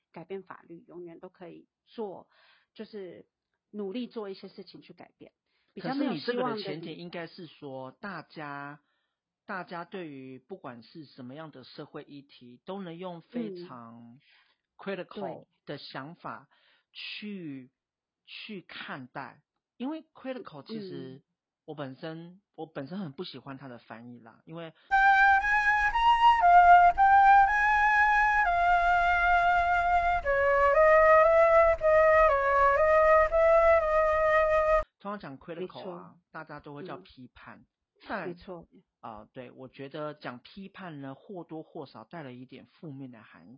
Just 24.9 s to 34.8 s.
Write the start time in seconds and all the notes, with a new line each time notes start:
24.90 G5
25.40 G#5
25.92 A#5
26.41 F5
26.96 G5
27.46 G#5
28.45 F5
30.24 C#5
30.74 D#5
31.23 E5
31.80 D#5
32.28 C#5
32.77 D#5
33.31 E5
33.80 D#5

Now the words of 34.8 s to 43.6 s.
通常讲 critical 啊，大家都会叫批判。但没错啊、呃，对，我觉得讲批判呢，或多或少带了一点负面的含义。